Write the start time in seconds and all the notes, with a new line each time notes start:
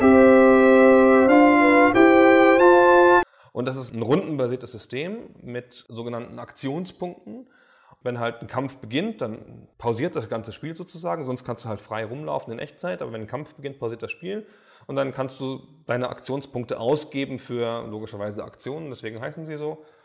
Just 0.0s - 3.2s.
0.00 C4 G4 C5 E5
1.27 D4 F4 F5
1.60 B4
1.93 E4 G4 C5 G5
2.58 F4 A5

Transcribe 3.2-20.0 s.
Und das ist ein rundenbasiertes System mit sogenannten Aktionspunkten. Wenn halt ein Kampf beginnt, dann pausiert das ganze Spiel sozusagen, sonst kannst du halt frei rumlaufen in Echtzeit, aber wenn ein Kampf beginnt, pausiert das Spiel und dann kannst du deine Aktionspunkte ausgeben für logischerweise Aktionen, deswegen heißen sie so.